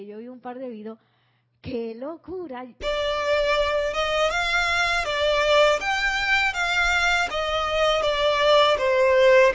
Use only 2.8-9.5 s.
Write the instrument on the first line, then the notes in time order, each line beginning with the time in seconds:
violin
2.82 D5
3.93 D#5
4.30 F5
5.04 D5
5.80 G5
6.53 F5
7.30 D#5
8.02 D5
8.78 C5